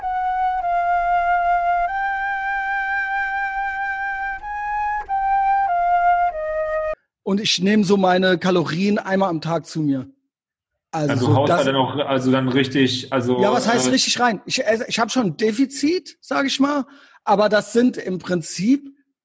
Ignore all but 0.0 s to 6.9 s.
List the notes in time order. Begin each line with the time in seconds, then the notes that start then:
0.00 F#5
0.61 F5
1.87 G5
4.40 G#5
5.08 G5
5.67 F5
6.31 D#5